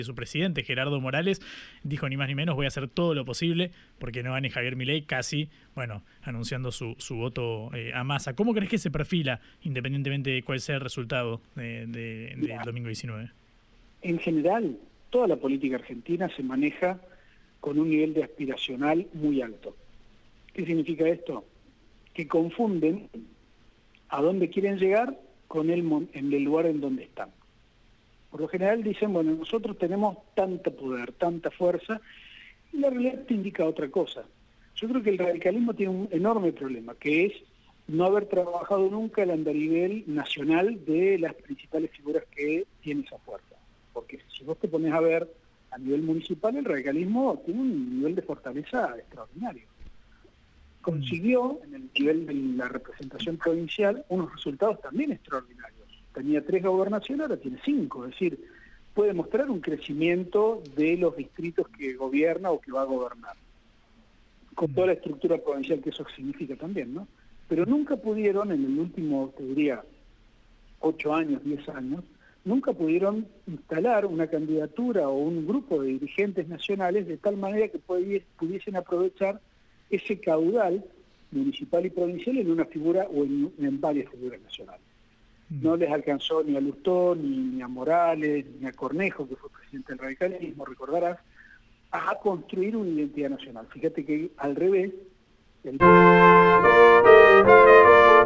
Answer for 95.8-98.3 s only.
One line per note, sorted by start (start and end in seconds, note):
95.80 96.61 F3
95.80 97.03 F4
95.80 96.64 A4
95.80 96.62 C5
96.62 97.04 A#3
96.62 97.43 A#4
96.62 97.03 D5
97.03 97.24 A3
97.03 97.44 G4
97.03 97.45 D#5
97.24 97.44 G3
97.43 97.85 A3
97.43 98.25 F4
97.43 97.84 C5
97.43 97.65 F5
97.65 97.84 D#5
97.84 98.25 A#3
97.84 98.05 A#4
97.84 98.25 D5
98.06 98.25 A4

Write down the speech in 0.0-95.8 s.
su presidente, Gerardo Morales, dijo ni más ni menos, voy a hacer todo lo posible porque no gane Javier Milei, casi, bueno, anunciando su, su voto eh, a masa. ¿Cómo crees que se perfila, independientemente de cuál sea el resultado de, de, del domingo 19? En general, toda la política argentina se maneja con un nivel de aspiracional muy alto. ¿Qué significa esto? Que confunden a dónde quieren llegar con el, en el lugar en donde están. Por lo general dicen, bueno, nosotros tenemos tanto poder, tanta fuerza, y la realidad te indica otra cosa. Yo creo que el radicalismo tiene un enorme problema, que es no haber trabajado nunca el andarivel nacional de las principales figuras que tiene esa fuerza. Porque si vos te pones a ver a nivel municipal, el radicalismo tiene un nivel de fortaleza extraordinario. Consiguió, en el nivel de la representación provincial, unos resultados también extraordinarios. Tenía tres gobernaciones, ahora tiene cinco, es decir, puede mostrar un crecimiento de los distritos que gobierna o que va a gobernar. Con toda la estructura provincial que eso significa también, ¿no? Pero nunca pudieron, en el último, te diría, ocho años, diez años, nunca pudieron instalar una candidatura o un grupo de dirigentes nacionales de tal manera que pudiesen aprovechar ese caudal municipal y provincial en una figura o en, en varias figuras nacionales. No les alcanzó ni a Lustó, ni, ni, a Morales, ni a Cornejo, que fue presidente del radicalismo, recordarás, a construir una identidad nacional. Fíjate que al revés, el